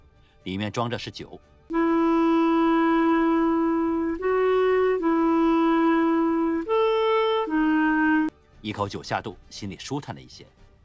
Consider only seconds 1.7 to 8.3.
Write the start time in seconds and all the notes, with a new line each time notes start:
1.70 E4
4.18 F#4
4.99 E4
6.65 A4
7.47 D#4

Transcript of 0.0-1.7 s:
里面装着是酒，